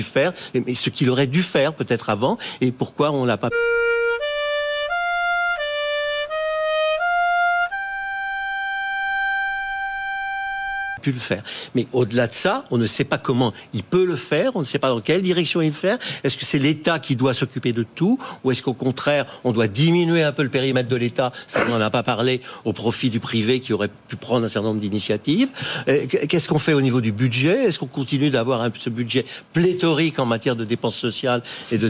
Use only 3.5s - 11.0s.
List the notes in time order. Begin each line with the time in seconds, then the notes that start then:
3.50 A#4
4.19 D5
4.89 F5
5.57 D5
6.28 D#5
6.99 F5
7.70 G5